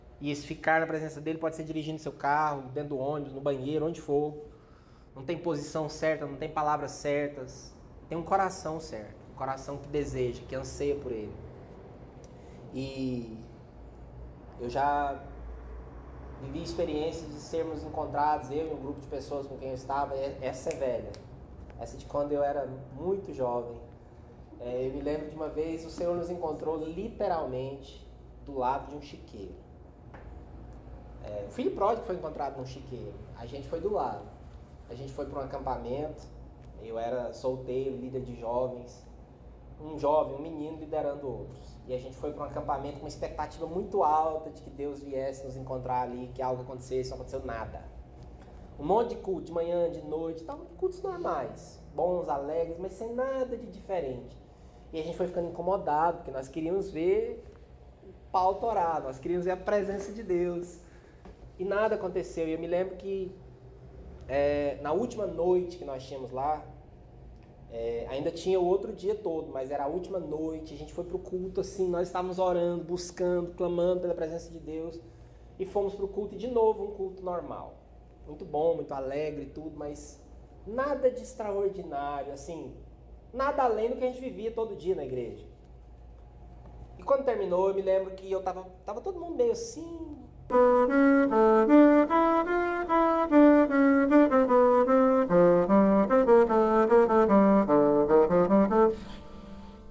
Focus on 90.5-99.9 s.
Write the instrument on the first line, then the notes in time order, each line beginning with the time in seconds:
bassoon
90.50 B3
90.87 C#4
91.30 A3
91.66 D4
92.09 E4
92.45 F4
92.88 E4
93.30 D4
93.68 C#4
94.09 D4
94.29 C4
94.47 B3
94.85 C4
95.29 F3
95.67 G3
96.09 C4
96.26 A#3
96.48 A3
96.88 A#3
97.07 A3
97.27 G3
97.66 D3
98.07 D#3
98.28 F3
98.48 G3
98.69 A3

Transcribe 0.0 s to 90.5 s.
E esse ficar na presença dele pode ser dirigindo seu carro, dentro do ônibus, no banheiro, onde for. Não tem posição certa, não tem palavras certas. Tem um coração certo, um coração que deseja, que anseia por ele. E eu já vivi experiências de sermos encontrados, eu e um grupo de pessoas com quem eu estava. Essa é velha. Essa de quando eu era muito jovem. É, eu me lembro de uma vez o Senhor nos encontrou literalmente do lado de um chiqueiro. É, o filho pródigo foi encontrado num chiqueiro. A gente foi do lado. A gente foi para um acampamento. Eu era solteiro, líder de jovens um jovem, um menino liderando outros. E a gente foi para um acampamento com uma expectativa muito alta de que Deus viesse nos encontrar ali, que algo acontecesse, não aconteceu nada. Um monte de culto, de manhã, de noite, tal, cultos normais, bons, alegres, mas sem nada de diferente. E a gente foi ficando incomodado, porque nós queríamos ver o pau torado, nós queríamos ver a presença de Deus. E nada aconteceu. E eu me lembro que é, na última noite que nós tínhamos lá, É, ainda tinha o outro dia todo, mas era a última noite. A gente foi para o culto assim, nós estávamos orando, buscando, clamando pela presença de Deus e fomos para o culto e de novo um culto normal, muito bom, muito alegre, tudo, mas nada de extraordinário, assim, nada além do que a gente vivia todo dia na igreja. E quando terminou, eu me lembro que eu tava, tava todo mundo meio assim.